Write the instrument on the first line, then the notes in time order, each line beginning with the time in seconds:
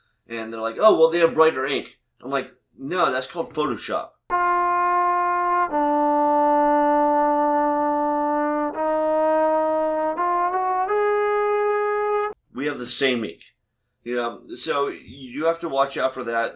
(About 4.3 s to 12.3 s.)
trombone
4.30 F4
5.70 D4
8.74 D#4
10.16 F4
10.52 F#4
10.87 G#4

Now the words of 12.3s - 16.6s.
We have the same ink. You know, so you have to watch out for that.